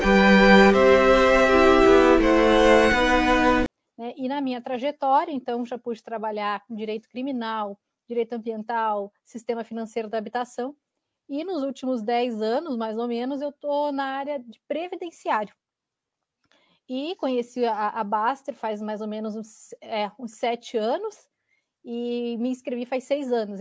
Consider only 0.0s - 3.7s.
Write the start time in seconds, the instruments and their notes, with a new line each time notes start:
0.00 cello G3, viola G4, violin B4 G5
0.73 cello C4, violin C5 E5
1.46 viola E4, violin G4
1.85 cello B3
2.18 cello A3, violin C5 F#5
2.91 cello B3, viola D#4, violin B4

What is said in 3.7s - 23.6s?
Né, e na minha trajetória, então, já pude trabalhar com direito criminal, direito ambiental, sistema financeiro da habitação, e nos últimos 10 anos, mais ou menos, eu estou na área de previdenciário. E conheci a, a Baster faz mais ou menos uns, é, uns sete anos e me inscrevi faz seis anos.